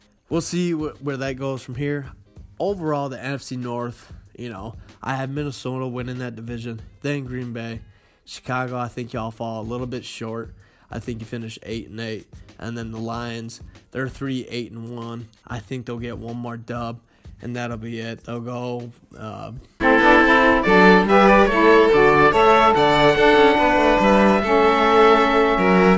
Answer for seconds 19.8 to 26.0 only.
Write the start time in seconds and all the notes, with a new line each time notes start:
19.80 A3 C4 E4 A4
19.99 B3 D4
20.20 C4 E4
20.62 F#3 D4 A4 D5
21.03 G3 G4 B4 E5
21.27 D5
21.45 A3 E4 A4 C#5
21.92 D3 F#4 D5
22.30 A3 A4 C#5 E5
22.74 D3 D5 F#5
23.15 D4 A4
23.36 C#4
23.57 B3 B4
23.76 A3
24.00 G3 E5
24.41 A3 C#4 A4
25.57 F#3 A#4